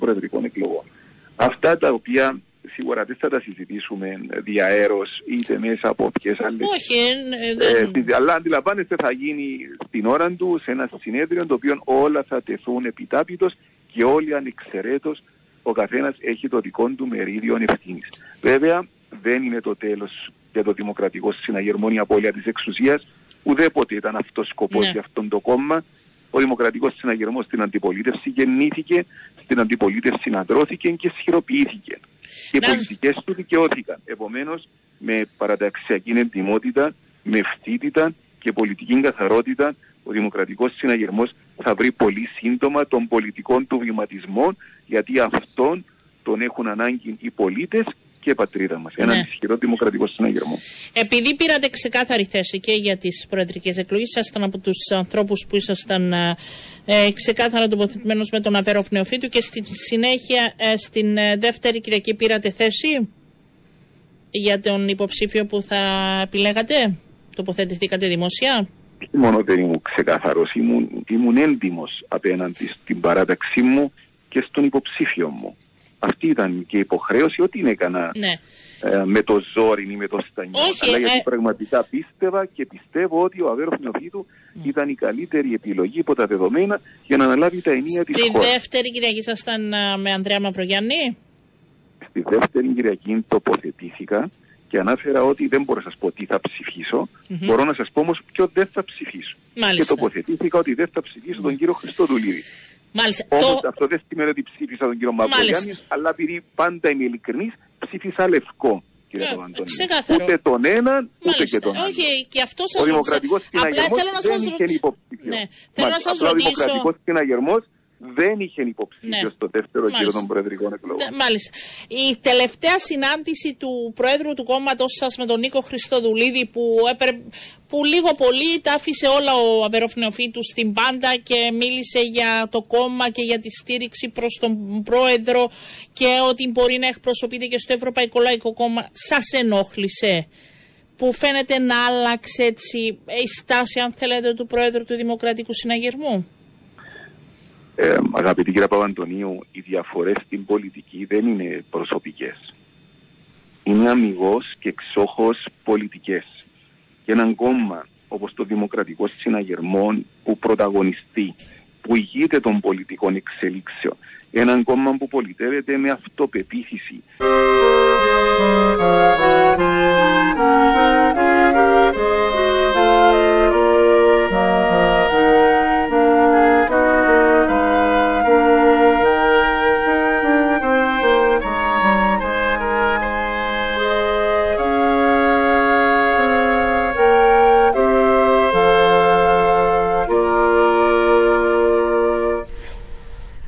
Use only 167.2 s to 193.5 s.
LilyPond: <<
  \new Staff \with { instrumentName = "flute" } { \time 4/4 \tempo 4 = 76 dis''2 f''8 fis''8 gis''4 | fis''4 f''4 dis''4 f''8 dis''8 | d''4 dis''4 fis''4 f''4 | dis''4 f''2 g''4~ |
g''2 ais''4 gis''4~ | gis''4 dis''4 f''2~ | f''4 g''4 e''4 f''4~ | f''4 d''2. | }
  \new Staff \with { instrumentName = "oboe" } { \time 4/4 c''2 cis''4 c''4 | ais'4 gis'8 ais'8 c''2 | ais'2.~ ais'8 gis'8 | fis'4 b'4 ais'2~ |
ais'4 c''4 cis''4 c''8 ais'8 | c''2 cis''2~ | cis''2 c''2~ | c''4 ais'2. | }
  \new Staff \with { instrumentName = "clarinet" } { \time 4/4 g'4 gis'4. fis'8 f'8 dis'8 | cis'8 dis'8 f'8 g'8 gis'8 fis'8 f'4~ | f'4 ais4 dis'4 d'4 | dis'2 d'4 dis'4~ |
dis'1~ | dis'4 gis'2.~ | gis'4 ais'4 g'4 a'4~ | a'4 f'2. | }
  \new Staff \with { instrumentName = "bassoon" } { \time 4/4 c'8 ais8 gis8 g8 f8 e8 f4 | ais8 c'8 cis'4 gis4 a4 | ais4 fis8 f8 dis4 ais4 | b8 ais8 gis4 ais4 dis4 |
dis'8 d'8 c'8 ais8 gis8 g8 gis4~ | gis2 cis'2 | c'4 ais4 c'4 f4~ | f4 ais2. | }
>>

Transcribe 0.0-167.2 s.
προεδρικών εκλογών. Αυτά τα οποία σίγουρα δεν θα τα συζητήσουμε διαέρος είτε μέσα από ποιες άλλες. Όχι, ε, δεν... ε, αλλά αντιλαμβάνεστε θα γίνει στην ώρα του σε ένα συνέδριο το οποίο όλα θα τεθούν επιτάπητος και όλοι ανεξαιρέτως ο καθένας έχει το δικό του μερίδιο ευθύνης. Βέβαια δεν είναι το τέλος για το δημοκρατικό συναγερμό η απώλεια της εξουσίας, ουδέποτε ήταν αυτός σκοπός ναι. για αυτόν το κόμμα. Ο δημοκρατικός συναγερμός στην αντιπολίτευση γεννήθηκε, στην αντιπολίτευση συναντρώθηκε και σχηροποιήθηκε. Και οι πολιτικές του δικαιώθηκαν. Επομένως, με παραταξιακή εντυμότητα, με ευθύτητα και πολιτική καθαρότητα, ο Δημοκρατικός Συναγερμός θα βρει πολύ σύντομα τον πολιτικό του βηματισμό γιατί αυτόν τον έχουν ανάγκη οι πολίτες και η πατρίδα μας. Ναι. Έναν ισχυρό δημοκρατικό συναγερμό. Επειδή πήρατε ξεκάθαρη θέση και για τις προεδρικές εκλογές, ήσασταν από τους ανθρώπους που ήσασταν ε, ε ξεκάθαρα τοποθετημένος με τον Αβέροφ Νεοφύτου και στη συνέχεια ε, στην ε, δεύτερη Κυριακή πήρατε θέση για τον υποψήφιο που θα επιλέγατε; Τοποθετηθήκατε δημοσία. Μόνο δεν ήμουν ξεκάθαρο, ήμουν, ήμουν έντιμος απέναντι στην παράταξή μου και στον υποψήφιο μου. Αυτή ήταν και η υποχρέωση, ότι είναι έκανα Ναι. ε, με το ζόρι ή με το στανιό. Όχι, αλλά γιατί ε, πραγματικά πίστευα και πιστεύω ότι ο Αβέροφ Νεοφίτου Ναι. ήταν η καλύτερη επιλογή από τα δεδομένα για να αναλάβει τα ενία της Τη χώρας. δεύτερη Κυριακή ήσασταν α, με Ανδρέα Μαυρογιάννη; Στη δεύτερη Κυριακή τοποθετήθηκα και ανάφερα ότι δεν μπορώ να σας πω τι θα ψηφισω Μπορώ να σας πω όμως ποιο δεν θα ψηφίσω. Μάλιστα. Και τοποθετήθηκα ότι δεν θα ψηφίσω τον κύριο Χριστοδουλίδη. Μάλιστα. Όμως Το... αυτό δεν σημαίνει ότι ψήφισα τον κύριο Μάλιστα. Μαυρογιάννη, αλλά επειδή πάντα είμαι ειλικρινής, ψήφισα λευκό. Κύριε Ε, Παπαντονίου. ξεκάθαρο. Ούτε τον έναν, ούτε Μάλιστα. και τον άλλον. Όχι, και αυτό σας Ο δημοκρατικός Απλά συναγερμός θέλω να δεν σας είχε ρωτήσω. υποψήφιο. Ναι, θέλω να Μάλιστα. σας Απλά Ο ρωτήσω. δημοκρατικός συναγερμός δεν είχε υποψήφιο Ναι. στο δεύτερο γύρο Μάλιστα. των προεδρικών εκλογών. Ναι, Μάλιστα. Η τελευταία συνάντηση του Προέδρου του κόμματος σας με τον Νίκο Χριστοδουλίδη που, έπρε- που λίγο πολύ τα άφησε όλα ο Αβερόφ Νεοφύτου στην πάντα και μίλησε για το κόμμα και για τη στήριξη προς τον Πρόεδρο και ότι μπορεί να εκπροσωπείται και στο Ευρωπαϊκό Λαϊκό Κόμμα. Σας ενόχλησε που φαίνεται να άλλαξε έτσι η στάση αν θέλετε του Πρόεδρου του Δημοκρατικού Συναγερμού; Ε, αγαπητή κυρία Παπαντονίου, οι διαφορές στην πολιτική δεν είναι προσωπικές. Είναι αμυγός και εξόχως πολιτικές. Και έναν κόμμα όπως το Δημοκρατικό Συναγερμό που πρωταγωνιστεί, που ηγείται των πολιτικών εξελίξεων, έναν κόμμα που πολιτεύεται με αυτοπεποίθηση,